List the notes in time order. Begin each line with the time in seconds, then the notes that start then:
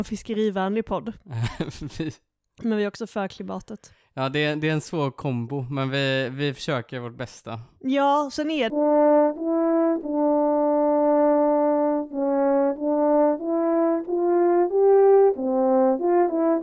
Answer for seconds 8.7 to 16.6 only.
8.70 D4
9.36 E4
10.03 D4
12.10 C#4
12.76 D4
13.39 E4
14.07 F4
14.69 G4
15.36 C4
15.99 F4
16.29 E4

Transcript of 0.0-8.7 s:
en fiskerivänlig podd, Vi- men vi är också för klimatet. ja det, är, det är en svår kombo, men vi, vi försöker vårt bästa. Ja, sen är